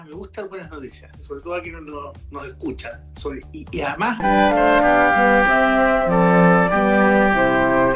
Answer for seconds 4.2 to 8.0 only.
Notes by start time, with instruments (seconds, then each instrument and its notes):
4.20 cello G3, horn D4, oboe B4, flute G5
4.50 cello A3, flute F5
4.56 oboe C5
4.81 cello B3, oboe G4
5.13 cello G3, horn B3
5.45 horn C4, cello C4, flute E5
6.05 cello F3, oboe A4, flute D5
6.70 cello G3, horn B3, oboe G4
7.31 cello C3, horn E4, flute C5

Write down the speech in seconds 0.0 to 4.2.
Me gustan buenas noticias, sobre todo a quienes nos, nos escuchan sobre, y, y, además